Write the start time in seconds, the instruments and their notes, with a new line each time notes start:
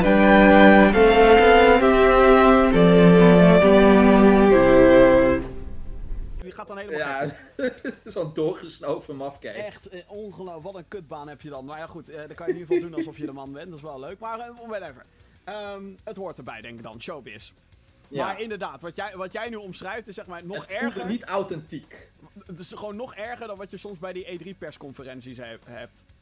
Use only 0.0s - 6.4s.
0.00 cello G3, viola D4, violin B4 G5
0.92 cello A3, viola C4, violin A4 F5
1.38 cello B3
1.79 cello C4, violin G4 E5
2.71 cello F3, violin A4 D5
3.18 viola B3
3.38 viola A3
3.60 cello G3, viola B3, violin G4
4.50 cello C3, viola E4, violin C5